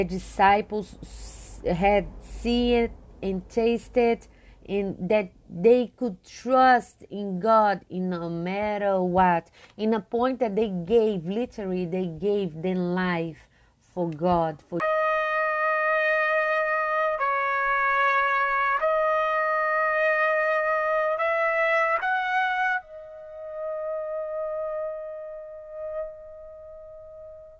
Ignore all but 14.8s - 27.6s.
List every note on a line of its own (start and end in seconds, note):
14.80 17.19 D#5
17.19 18.79 C#5
18.80 21.17 D#5
21.17 21.97 E5
22.01 22.81 F#5
22.81 27.60 D#5